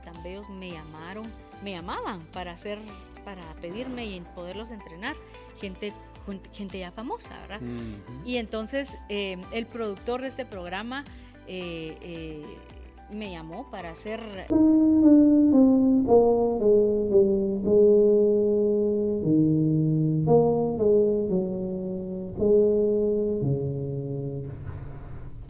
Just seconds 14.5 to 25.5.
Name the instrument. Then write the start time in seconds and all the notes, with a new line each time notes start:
tuba
14.50 D#4
15.02 D4
15.52 C4
16.07 A#3
16.59 G#3
17.10 G3
17.65 G#3
19.22 D#3
20.27 A#3
20.78 G#3
21.29 F#3
22.39 G#3
23.41 C#3